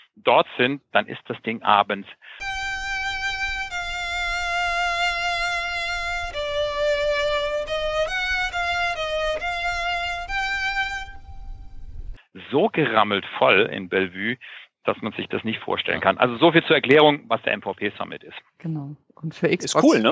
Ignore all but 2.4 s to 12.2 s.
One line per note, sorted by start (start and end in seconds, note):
2.40 3.70 G5
3.70 6.32 F5
6.33 7.65 D5
7.67 8.07 D#5
8.07 8.51 F#5
8.52 8.95 F5
8.95 9.39 D#5
9.40 10.27 F5
10.27 11.15 G5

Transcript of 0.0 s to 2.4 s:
dort sind, dann ist das Ding abends